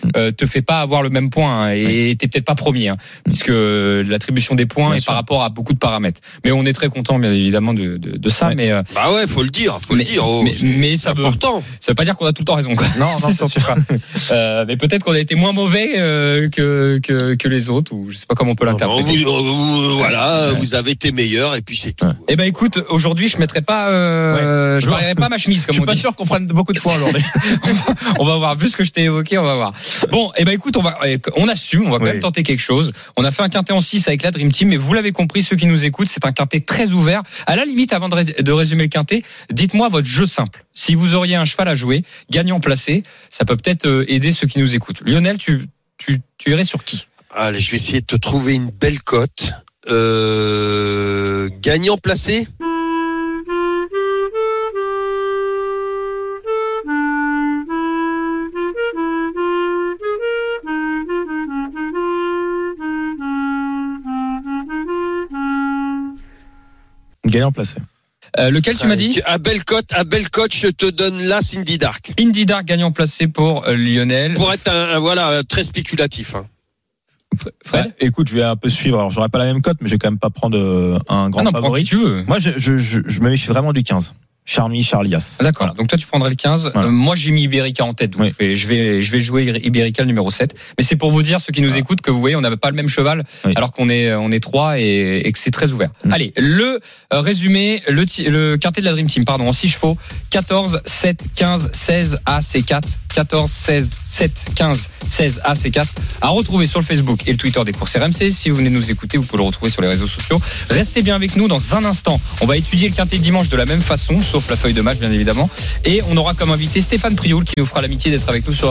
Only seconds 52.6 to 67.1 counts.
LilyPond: \new Staff \with { instrumentName = "clarinet" } { \time 4/4 \tempo 4 = 142 e'2 f'4 g'4 | a'4 g'2.~ | g'4 a'4 d'2 | e'2 f'8 ais'8 e'4 |
f'4. gis'8 ais'4 dis'4 | f'8 dis'8 cis'8 dis'8 f'2 | dis'4 cis'2 c'4 | cis'8 dis'8 f'4 cis'2 | }